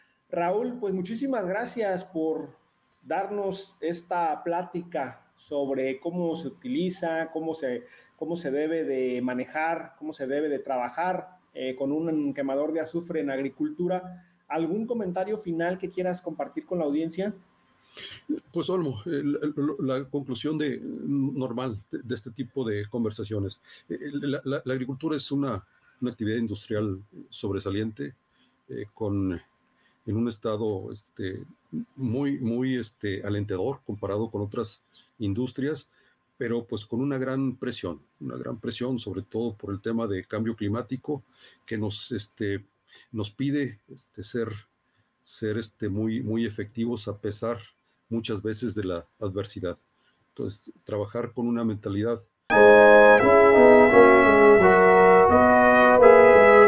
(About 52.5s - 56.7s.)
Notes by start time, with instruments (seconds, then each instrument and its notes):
52.50 tuba G#3, trombone D#4, horn C5, trumpet G#5
53.19 tuba C#4, trombone E4, horn G#4, trumpet E5
53.54 tuba B3, trombone D#4
53.90 tuba A#3, trombone C#4, horn F#4
54.25 tuba G#3, horn G#4
54.58 tuba F#3, trombone F#4, horn A#4
55.29 tuba B3, horn B4, trumpet D#5
55.98 tuba A#3, trombone G#4, trumpet E5
56.34 tuba G#3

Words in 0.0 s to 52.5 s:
Raúl, pues muchísimas gracias por darnos esta plática sobre cómo se utiliza, cómo se, cómo se debe de manejar, cómo se debe de trabajar eh, con un quemador de azufre en agricultura. ¿Algún comentario final que quieras compartir con la audiencia? Pues Olmo, la, conclusión de, normal de, este tipo de conversaciones. La, agricultura es una, actividad industrial sobresaliente eh, con, en un estado este, muy, muy este, alentador comparado con otras industrias, pero pues con una gran presión, una gran presión sobre todo por el tema de cambio climático que nos, este, nos pide este, ser, ser este, muy, muy efectivos a pesar muchas veces de la adversidad. Entonces, trabajar con una mentalidad